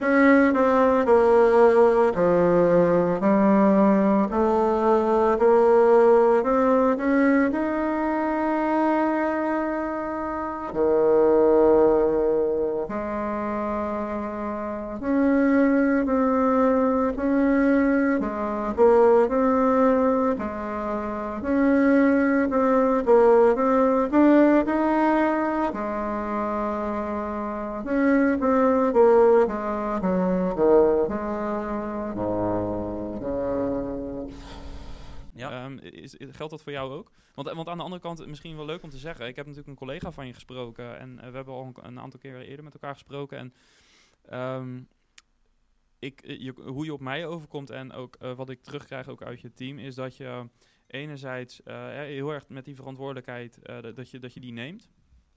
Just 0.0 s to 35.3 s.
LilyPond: \new Staff \with { instrumentName = "bassoon" } { \time 4/4 \tempo 4 = 56 cis'8 c'8 ais4 f4 g4 | a4 ais4 c'8 cis'8 dis'4~ | dis'2 dis2 | gis2 cis'4 c'4 |
cis'4 gis8 ais8 c'4 gis4 | cis'4 c'8 ais8 c'8 d'8 dis'4 | gis2 cis'8 c'8 ais8 gis8 | fis8 dis8 gis4 gis,4 cis4 | }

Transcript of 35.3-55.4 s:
Ja. Ehm, is, geldt dat voor jou ook? Want, want aan de andere kant, misschien wel leuk om te zeggen... ik heb natuurlijk een collega van je gesproken... en eh, we hebben al een, een aantal keer eerder met elkaar gesproken... en ehm, ik, eh, je, hoe je op mij overkomt en ook wat ik terugkrijg ook uit je team... is dat je enerzijds heel erg met die verantwoordelijkheid... dat- dat, je, dat je die neemt...